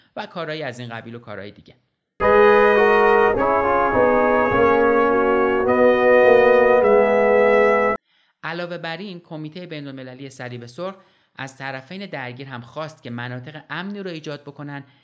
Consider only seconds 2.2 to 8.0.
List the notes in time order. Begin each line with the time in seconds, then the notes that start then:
2.20 G#3 G#4 B4 D#5
2.75 F#4 A#4
3.33 C#4 G#4 C#5
3.39 E4
3.64 F4
3.92 B3 D#4
4.50 A#3 C#4
5.10 F#4
5.63 B3 D#5
6.24 A#3
6.80 G#3 G#4 E5